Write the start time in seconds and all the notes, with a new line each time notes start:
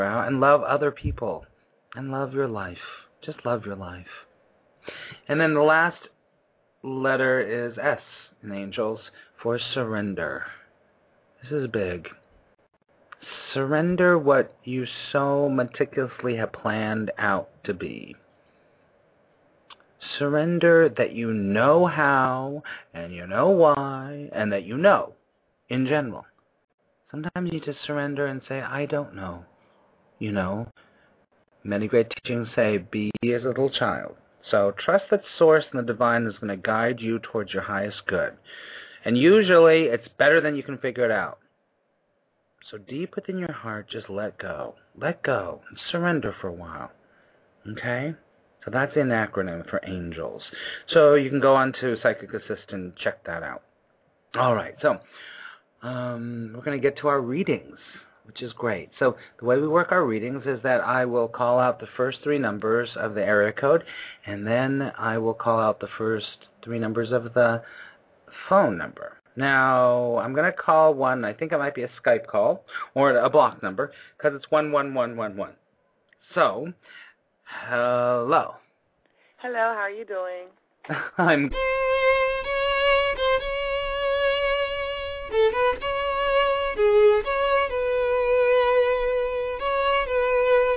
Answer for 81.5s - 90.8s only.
81.53 C5
82.44 C#5
83.17 C5
83.40 C#5
85.31 A4
85.52 B4
85.81 C#5
86.76 G#4
87.24 C#5
87.69 B4
89.59 C#5
90.06 B4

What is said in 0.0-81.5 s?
are, and love other people, and love your life. Just love your life. And then the last letter is S in Angels for surrender. This is big. Surrender what you so meticulously have planned out to be. Surrender that you know how and you know why and that you know in general. Sometimes you just surrender and say, I don't know. You know, many great teachings say, be as a little child. So trust that Source and the Divine is going to guide you towards your highest good. And usually it's better than you can figure it out. So deep within your heart, just let go. Let go and surrender for a while. Okay? So that's an acronym for angels. So you can go on to Psychic Assist and check that out. All right, so um, we're going to get to our readings, which is great. So the way we work our readings is that I will call out the first three numbers of the area code, and then I will call out the first three numbers of the phone number. Now, I'm going to call one, I think it might be a Skype call, or a block number, because it's 11111. So, hello. Hello, how are you doing? I'm